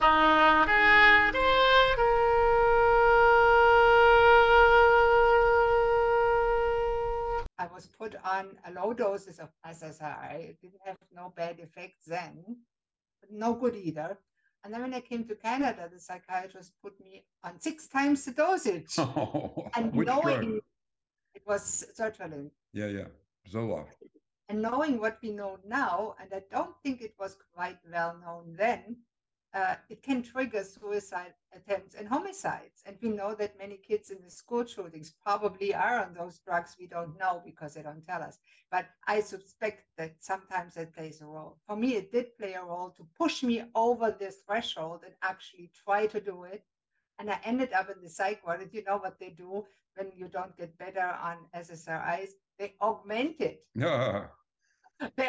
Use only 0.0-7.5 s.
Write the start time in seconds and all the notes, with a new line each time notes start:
0.01 D#4
0.67 G#4
1.33 C5
1.97 A#4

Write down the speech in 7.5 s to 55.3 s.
I was put on a low doses of SSRI. It didn't have no bad effects then, but no good either. And then when I came to Canada, the psychiatrist put me on six times the dosage. Oh, and which knowing drug? it was sertraline. Yeah, yeah. Zoloft. And knowing what we know now, and I don't think it was quite well known then, uh, it can trigger suicide attempts and homicides. And we know that many kids in the school shootings probably are on those drugs. We don't know because they don't tell us. But I suspect that sometimes that plays a role. For me, it did play a role to push me over this threshold and actually try to do it. And I ended up in the psych ward. And you know what they do when you don't get better on SSRIs? They augment it. They